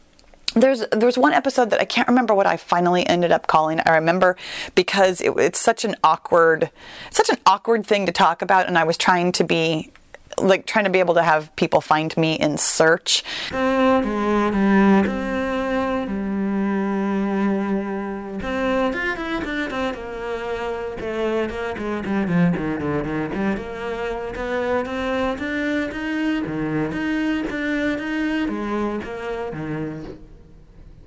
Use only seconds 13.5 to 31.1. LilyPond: \new Staff \with { instrumentName = "cello" } { \time 4/4 \tempo 4 = 116 c'4 gis4 g4 c'4~ | c'4 g2.~ | g4. c'4 f'8 e'8 d'8 | c'8 ais2 a4 ais8 |
gis8 g8 f8 dis8 d8 dis8 g8 ais8~ | ais4 b4 c'4 d'4 | dis'4 dis4 dis'4 d'4 | dis'4 gis4 ais4 dis4 | }